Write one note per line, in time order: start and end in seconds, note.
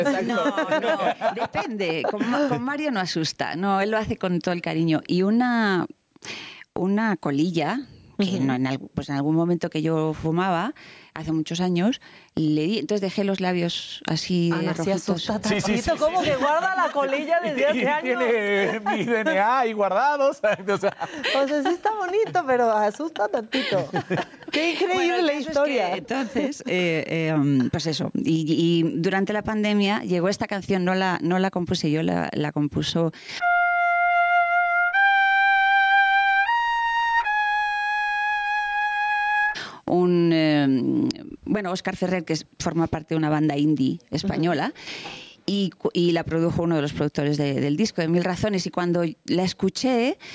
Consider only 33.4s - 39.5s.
33.40 34.92 F5
34.92 36.46 G5
36.46 37.23 A#5
37.24 39.54 G#5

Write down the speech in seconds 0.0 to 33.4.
no, no, depende. Con, Ma- con Mario no asusta, no, él lo hace con todo el cariño. Y una, una colilla, que no, en, pues en algún momento que yo fumaba, hace muchos años, le di, entonces dejé los labios así Ana, sí rojitos. asusta Sí, sí, tantito, sí, como sí. que guarda la colilla desde Y hace años. tiene mi DNA ahí guardado. ¿sabes? O sea, O sea, sí está bonito, pero asusta tantito. Qué increíble Bueno, la es historia. que, entonces, eh, eh, um, pues eso. Y, y durante la pandemia llegó esta canción, no la, no la compuse yo, la, la compuso